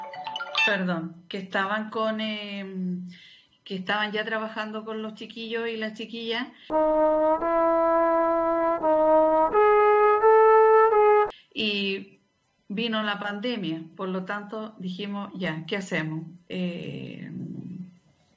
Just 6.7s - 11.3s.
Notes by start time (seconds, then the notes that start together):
6.70 D#4
7.40 E4
8.80 D#4
9.52 G#4
10.21 A4
10.91 G#4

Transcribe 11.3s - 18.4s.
y vino la pandemia, por lo tanto dijimos, ya, ¿qué hacemos? Eh,